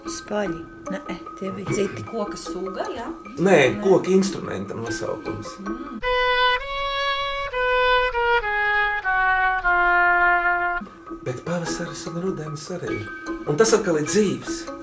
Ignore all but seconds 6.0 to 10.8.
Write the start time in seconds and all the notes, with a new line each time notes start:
6.02 B4
6.59 C#5
7.52 B4
8.12 A#4
8.41 G#4
9.03 F#4
9.62 F4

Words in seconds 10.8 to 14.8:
Bet pavasaris un rudenis arī. Un tas atkal ir dzīves.